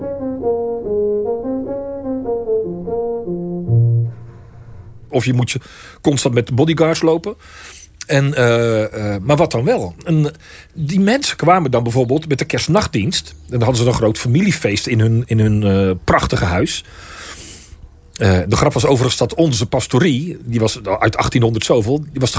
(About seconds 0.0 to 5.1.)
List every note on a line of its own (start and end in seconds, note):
0.00 0.19 C#4
0.19 0.40 C4
0.42 0.83 A#3
0.84 1.24 G#3
1.24 1.43 A#3
1.43 1.63 C4
1.66 2.03 C#4
2.03 2.24 C4
2.24 2.45 A#3
2.45 2.63 A3
2.63 2.84 F3
2.86 3.25 A#3
3.25 3.66 F3
3.66 4.07 A#2